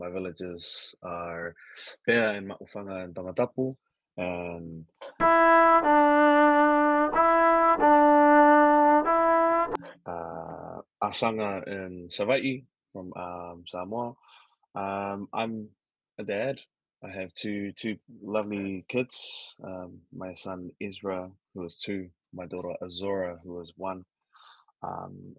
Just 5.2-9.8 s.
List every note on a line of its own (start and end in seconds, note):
5.20 5.83 E4
5.83 7.12 D4
7.14 7.78 E4
7.80 9.04 D4
9.04 9.69 E4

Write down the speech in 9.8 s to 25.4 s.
uh, Asanga in Savai'i from um, Samoa. Um, I'm a dad. I have two two lovely kids. Um, my son Ezra, who is two. My daughter Azora, who is one um,